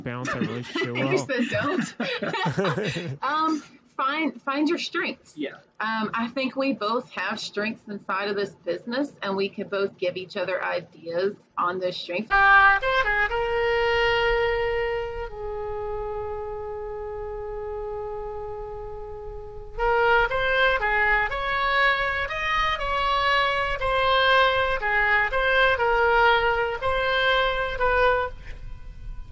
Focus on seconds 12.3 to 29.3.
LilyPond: \new Staff \with { instrumentName = "oboe" } { \time 4/4 \tempo 4 = 120 g'4 c''8 gis'8 ais'2~ | ais'2 gis'2~ | gis'1~ | gis'2. ais'4 |
c''4 gis'4 cis''2 | dis''4 cis''2 c''4~ | c''4 gis'4 c''4 ais'4~ | ais'4 c''2 b'4 | }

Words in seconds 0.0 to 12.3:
balance that relationship You well? said don't. um, find find your strengths. Yeah. Um, I think we both have strengths inside of this business, and we can both give each other ideas on those strengths.